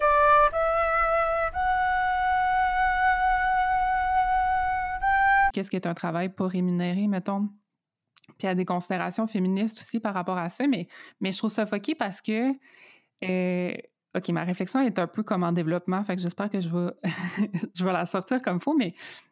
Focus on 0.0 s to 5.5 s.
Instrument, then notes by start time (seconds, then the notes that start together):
flute
0.00 D5
0.51 E5
1.52 F#5
5.00 G5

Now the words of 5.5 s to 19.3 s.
qu'est-ce qui est un travail pas rémunéré, mettons. Puis il y a des considérations féministes aussi par rapport à ça, mais, je trouve ça foqué parce que, OK, ma réflexion est un peu comme en développement, fait que j'espère que je vais, je vais la sortir comme faut, mais